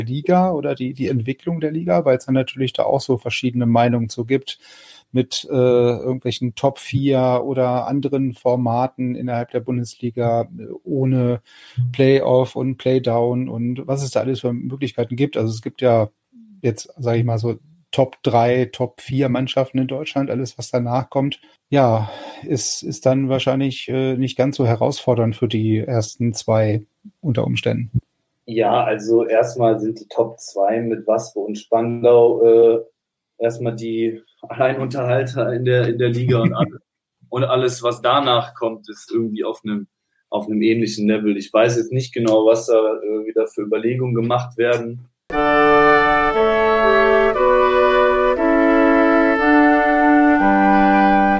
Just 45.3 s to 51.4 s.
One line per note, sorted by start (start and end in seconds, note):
45.30 46.33 D3
45.30 46.82 A4
45.30 46.33 D5
45.30 46.32 F#5
46.33 47.34 A3
46.33 47.34 C#5
46.33 47.33 E5
46.82 47.33 G4
47.33 48.36 B3
47.33 48.35 F#4
47.33 48.36 B4
47.33 48.35 D5
48.35 49.37 C#4
48.35 49.37 E4
48.35 50.40 A4
48.35 49.37 E5
49.37 50.39 D4
49.37 51.40 D4
49.37 50.38 F#5
50.38 51.40 G3
50.38 51.40 B4
50.38 51.39 G5